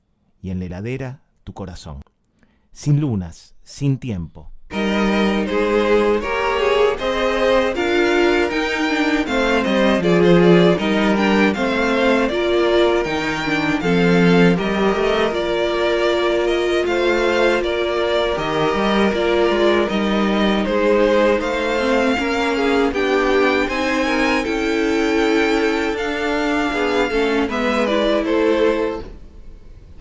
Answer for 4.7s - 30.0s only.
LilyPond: <<
  \new Staff \with { instrumentName = "violin" } { \time 4/4 \tempo 4 = 79 dis''4 c''4 ais'8 gis'8 dis''4 | f''4 g''4 f''8 dis''8 d''16 c''16 d''8 | dis''8 g''8 f''4 d''4 g''4 | f''4 dis''4 d''4. dis''8 |
f''4 d''4 dis''4 d''4 | dis''4 c''4 f''2 | g''4 gis''4 g''2 | f''2 e''8 d''8 c''4 | }
  \new Staff \with { instrumentName = "violin" } { \time 4/4 ais'4 gis'4 cis''4 c''4 | ais'2 c''4 gis'4 | ais'4 c''4 ais'2 | a'4 ais'2. |
c''4 ais'2.~ | ais'4 gis'4 c''4 ais'8 gis'8 | g'4 c''8 ais'8 a'2~ | a'4 gis'8 a'8 b'4 a'4 | }
  \new Staff \with { instrumentName = "viola" } { \time 4/4 dis'2 g'4 gis'4 | f'4 dis'8 d'8 c'4 f'4 | dis'8 d'8 c'4 f'4 dis'8 d'8 | c'4 g'4 f'2~ |
f'2 g'4 f'4 | dis'2~ dis'8 c'8 cis'4 | d'4 dis'4 e'2 | d'4. cis'8 b8 e'4. | }
  \new Staff \with { instrumentName = "cello" } { \time 4/4 g4 gis4 ais4 c'4 | d'4 dis'4 a8 g8 f4 | g4 a4 ais4 dis4 | f4 g8 a8 ais2 |
a4 ais4 dis8 g8 ais8 gis8 | g4 gis4 a4 ais4 | b4 c'4 cis'2 | d'4 b8 a8 gis4 a4 | }
>>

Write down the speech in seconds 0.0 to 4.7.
y en la heladera tu corazón. Sin lunas, sin tiempo,